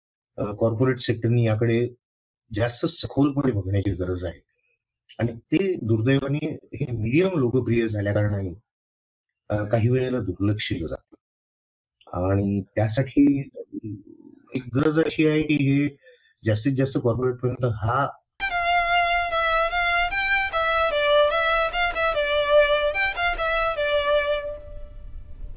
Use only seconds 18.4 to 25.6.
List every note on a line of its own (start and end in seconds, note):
18.40 18.50 G5
18.50 19.30 F5
19.30 19.70 E5
19.70 20.10 F5
20.10 20.50 G5
20.52 20.91 E5
20.91 21.30 D5
21.30 21.71 E5
21.72 21.92 F5
21.95 22.14 E5
22.14 22.93 D5
22.93 23.14 G5
23.16 23.36 F5
23.37 23.76 E5
23.76 24.57 D5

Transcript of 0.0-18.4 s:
कॉर्पोरेट सेक्टरनी याकडे जास्त सखोलपणे बघण्याची गरज आहे. आणि ते दुर्दैवाने हे मीडियम लोकप्रिय झाल्या कारणाने काही वेळेला दुर्लक्षित जात. आणि त्यासाठी एक गरज अशी आहे की हे जास्तीत जास्त कॉर्पोरेट पर्यंत हा